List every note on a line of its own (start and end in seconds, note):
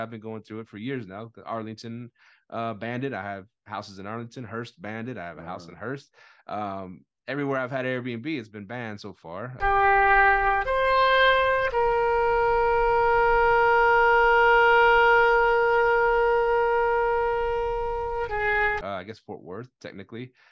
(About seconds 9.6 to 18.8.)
9.60 10.65 G4
10.65 11.70 C5
11.71 18.28 A#4
18.28 18.81 G#4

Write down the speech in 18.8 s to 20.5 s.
Uh, I guess Fort Worth, technically.